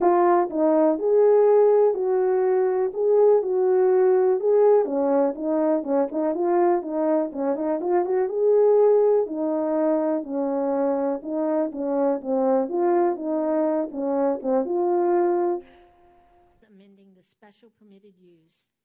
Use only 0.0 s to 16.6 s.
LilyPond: \new Staff \with { instrumentName = "horn" } { \time 4/4 \tempo 4 = 123 f'4 dis'4 gis'2 | fis'2 gis'4 fis'4~ | fis'4 gis'4 cis'4 dis'4 | cis'8 dis'8 f'4 dis'4 cis'8 dis'8 |
f'8 fis'8 gis'2 dis'4~ | dis'4 cis'2 dis'4 | cis'4 c'4 f'4 dis'4~ | dis'8 cis'4 c'8 f'2 | }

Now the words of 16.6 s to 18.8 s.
amending the special permitted use,